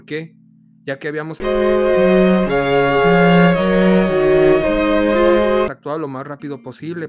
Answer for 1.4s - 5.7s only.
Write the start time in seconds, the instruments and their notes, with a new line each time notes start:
1.40 cello G#3, viola F#4, violin C5 D#5
1.96 cello F#3
2.46 cello C#3, viola G#4, violin C#5 F5
3.03 cello F3
3.54 cello F#3, viola A#4, violin D#5
4.08 cello D#3, viola F#4
4.61 cello G#3, viola D#4, violin C5
5.14 viola F4
5.41 viola F#4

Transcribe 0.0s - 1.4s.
qué, ya que habíamos